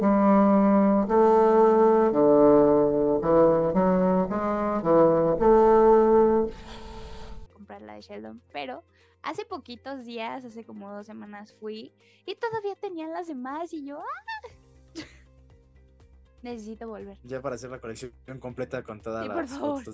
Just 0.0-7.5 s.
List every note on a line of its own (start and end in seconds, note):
0.00 1.07 G3
1.08 2.11 A3
2.11 3.19 D3
3.21 3.73 E3
3.73 4.27 F#3
4.29 4.82 G#3
4.82 5.35 E3
5.39 6.46 A3